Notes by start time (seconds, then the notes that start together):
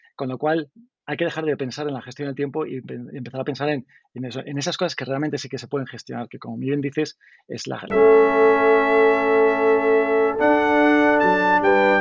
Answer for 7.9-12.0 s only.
7.90 A3 C#4 A4 E5
10.38 D4 F#5
11.19 F#3 A5
11.61 G3 B4 G5